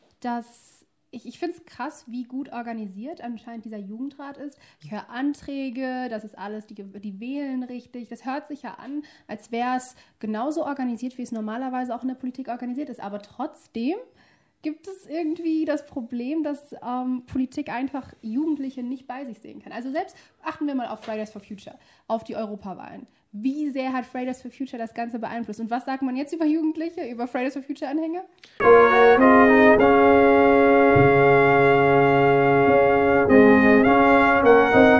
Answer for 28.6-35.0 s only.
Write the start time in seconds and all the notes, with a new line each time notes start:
28.60 A#3 F4 A#4 C#5
28.90 F#4
29.16 C4 F4 G#4 D#5
29.48 D#4
29.77 C#4 F5
30.94 C#3
32.67 C#4
33.28 G#3 C4 D#5
33.83 C#4 F5
34.43 A#3 A#4 F#5
34.71 C4 D#4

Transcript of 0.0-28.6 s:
dass ich, ich finde es krass, wie gut organisiert anscheinend dieser Jugendrat ist. Ich höre Anträge, das ist alles, die, die wählen richtig. Das hört sich ja an, als wäre es genauso organisiert, wie es normalerweise auch in der Politik organisiert ist. Aber trotzdem gibt es irgendwie das Problem, dass ähm, Politik einfach Jugendliche nicht bei sich sehen kann. Also selbst achten wir mal auf Fridays for Future, auf die Europawahlen. Wie sehr hat Fridays for Future das Ganze beeinflusst? Und was sagt man jetzt über Jugendliche, über Fridays for Future Anhänger?